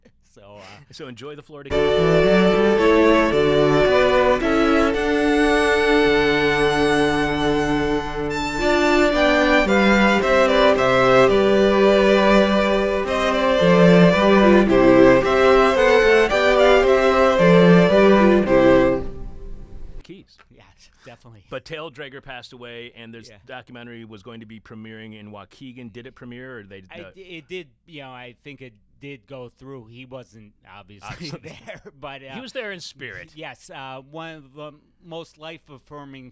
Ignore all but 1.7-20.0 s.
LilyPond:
<<
  \new Staff \with { instrumentName = "violin" } { \time 4/4 \tempo 4 = 111 d''2 cis''4 d''4~ | d''4 e''4 fis''2~ | fis''1~ | fis''16 a''4. g''4 f''4 e''16~ |
e''16 d''8 e''4 d''2~ d''16~ | d''4 dis''8 d''2~ d''8 | c''4 e''4 fis''4 g''8 f''8 | e''4 d''2 c''4 | }
  \new Staff \with { instrumentName = "violin" } { \time 4/4 a'1 | b'4 a'2.~ | a'1~ | a'8. d''2 b'4 c''16~ |
c''16 b'8 c''4 b'2~ b'16~ | b'4 c''2 b'4 | g'4 c''2 d''4 | c''2 b'4 g'4 | }
  \new Staff \with { instrumentName = "viola" } { \time 4/4 fis'2 e'4 fis'4~ | fis'4 e'4 d'2~ | d'1~ | d'8. f'4 d'4 g'4~ g'16~ |
g'1~ | g'2 a'4 g'8 f'8 | e'4 g'4 a'4 g'4~ | g'4 a'4 g'8 f'8 e'4 | }
  \new Staff \with { instrumentName = "cello" } { \time 4/4 d8 e8 fis8 g8 a4 d4 | b4 cis'4 d'2 | d1~ | d8. d'4 b4 g4 c'16~ |
c'8. c4 g2~ g16~ | g4 c'4 f4 g4 | c4 c'4 b8 a8 b4 | c'4 f4 g4 c4 | }
>>